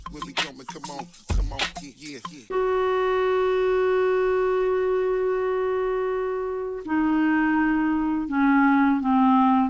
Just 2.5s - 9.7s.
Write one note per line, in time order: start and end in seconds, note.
2.50 6.83 F#4
6.85 8.28 D#4
8.28 9.00 C#4
9.00 9.70 C4